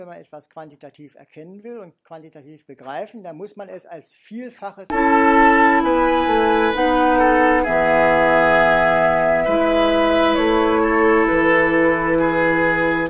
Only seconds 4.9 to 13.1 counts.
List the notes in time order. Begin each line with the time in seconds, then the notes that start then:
4.90 C#4 E4 A4 A5
5.82 B3 B4 G#5
6.26 A3
6.74 B3 D#4 F#5
7.18 A4
7.62 E3 B3 G#4 E5
9.45 G#3 E4 B4
10.35 A3 C#5
10.81 A4
11.26 E3 B4
12.19 G#4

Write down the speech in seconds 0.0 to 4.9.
wenn man etwas quantitativ erkennen will und quantitativ begreifen, dann muss man es als Vielfaches